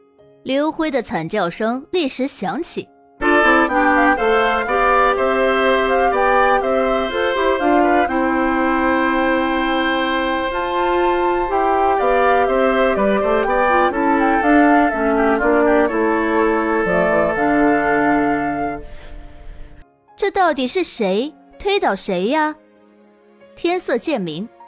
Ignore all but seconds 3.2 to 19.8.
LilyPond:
<<
  \new Staff \with { instrumentName = "flute" } { \time 4/4 \tempo 4 = 123 d''4 g''8 f''16 g''16 f''2 | e''4. f''8 g''4 e''4 | c''4 f''4 g''2~ | g''2. a''4~ |
a''4 g''4 f''4 e''4 | d''4 g''4 a''8 g''8 f''4 | e''4 d''4 cis''2 | d''4 f''2. | }
  \new Staff \with { instrumentName = "oboe" } { \time 4/4 a'4 g'4 c''4 d''4 | c''2 d''4 c''4~ | c''4. b'8 c''2~ | c''1~ |
c''2 d''4 c''4 | b'8 c''8 d''4 a'2~ | a'8 g'8 f'8 g'8 a'2~ | a'1 | }
  \new Staff \with { instrumentName = "clarinet" } { \time 4/4 f'8 e'8 d'4 a'4 g'4~ | g'1 | a'8 g'8 f'4 e'2~ | e'2. f'4~ |
f'4 g'2.~ | g'4. f'8 e'4 d'4 | cis'4 d'4 e'2 | a4 d'2. | }
  \new Staff \with { instrumentName = "bassoon" } { \time 4/4 d'8 c'8 b4 a4 b4 | c'2 b4 c'4 | f'8 e'8 d'4 c'2~ | c'2. f'4~ |
f'4 e'4 b4 c'4 | g8 a8 b4 cis'4 d'4 | a4 ais4 a2 | f8 e8 d2. | }
>>